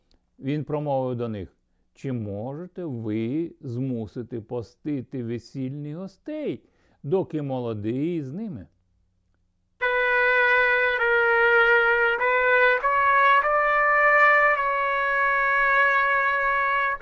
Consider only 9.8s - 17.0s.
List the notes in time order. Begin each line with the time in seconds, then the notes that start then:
9.81 B4
10.98 A#4
12.19 B4
12.82 C#5
13.43 D5
14.56 C#5